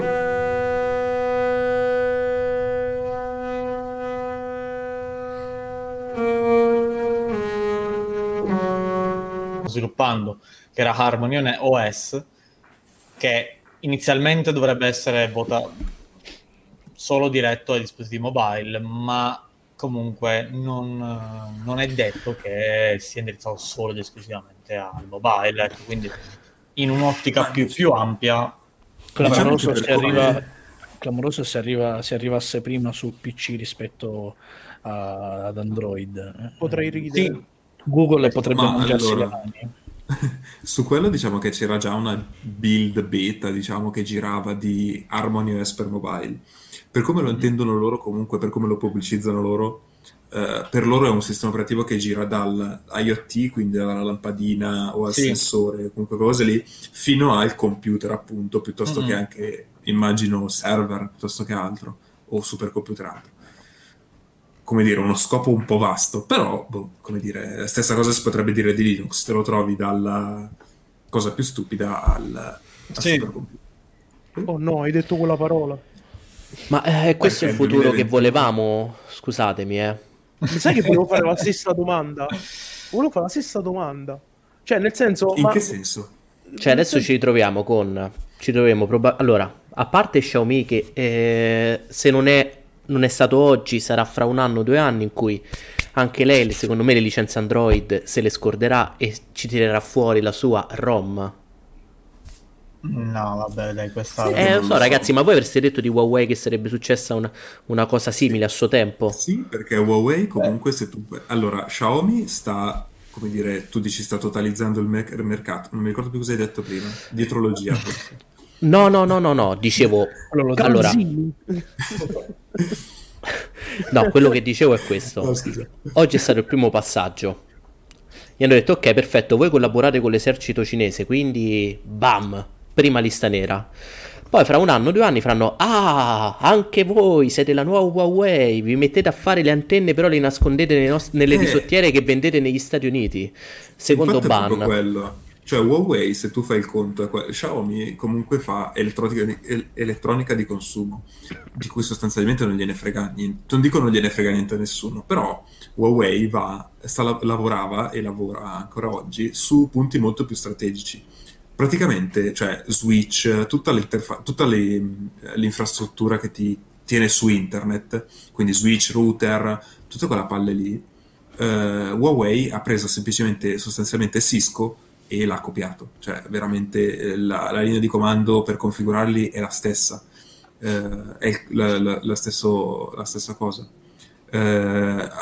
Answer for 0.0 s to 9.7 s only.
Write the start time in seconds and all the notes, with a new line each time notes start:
0.00 B3
6.15 A#3
7.32 G#3
8.49 F#3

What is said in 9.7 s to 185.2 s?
sviluppando, che era Harmony OS, che inizialmente dovrebbe essere votato solo diretto ai dispositivi mobile, ma comunque non, non, è detto che sia indirizzato solo ed esclusivamente al mobile, ecco, quindi in un'ottica più, più ampia. Clamoroso se, arriva, clamoroso se, arriva, se arrivasse prima su PC rispetto a, ad Android. Potrei ridere. Sì, Google potrebbe Ma mangiarsi allora... le mani. Su quello diciamo che c'era già una build beta, diciamo, che girava di Harmony OS per mobile per come lo intendono loro, comunque, per come lo pubblicizzano loro, eh, per loro è un sistema operativo che gira dal IoT, quindi dalla lampadina o al sì. sensore, comunque cose lì, fino al computer, appunto, piuttosto mm-hmm. che anche, immagino, server, piuttosto che altro, o supercomputer altro. Come dire, uno scopo un po' vasto, però, boh, come dire, la stessa cosa si potrebbe dire di Linux, te lo trovi dalla cosa più stupida al, al sì. supercomputer. Oh no, hai detto quella parola. Ma eh, questo è il futuro che volevamo? Scusatemi, eh. sai che volevo fare la stessa domanda? Volevo fare la stessa domanda. Cioè, nel senso... In ma... che senso? Cioè, adesso ci ritroviamo con... Ci troviamo proba- Allora, a parte Xiaomi che eh, se non è, non è stato oggi, sarà fra un anno o due anni in cui anche lei, secondo me, le licenze Android se le scorderà e ci tirerà fuori la sua ROM No, vabbè, dai, questa... Sì, eh, lo so, ragazzi, ma voi avreste detto di Huawei che sarebbe successa una, una cosa simile a suo tempo? Sì, perché Huawei comunque eh. se tu... Allora, Xiaomi sta, come dire, tu dici sta totalizzando il, mer- il mercato, non mi ricordo più cosa hai detto prima, dietrologia. no, no, no, no, no, dicevo... Allora... no, quello che dicevo è questo. No, Oggi è stato il primo passaggio. Gli hanno detto, ok, perfetto, voi collaborate con l'esercito cinese, quindi bam, prima lista nera. Poi fra un anno, due anni faranno Ah, anche voi siete la nuova Huawei, vi mettete a fare le antenne però le nascondete nelle, nost- nelle eh. risottiere che vendete negli Stati Uniti. Secondo ban. Cioè Huawei, se tu fai il conto, Xiaomi comunque fa elettronica di, consumo, di cui sostanzialmente non gliene frega niente. Non dico non gliene frega niente a nessuno, però Huawei va, sta, lavorava e lavora ancora oggi su punti molto più strategici praticamente, cioè Switch, tutta, tutta le, l'infrastruttura che ti tiene su internet, quindi Switch, router, tutta quella palle lì, eh, Huawei ha preso semplicemente, sostanzialmente Cisco e l'ha copiato, cioè veramente eh, la, la linea di comando per configurarli è la stessa, eh, è la, la, la, stesso, la stessa cosa. Eh,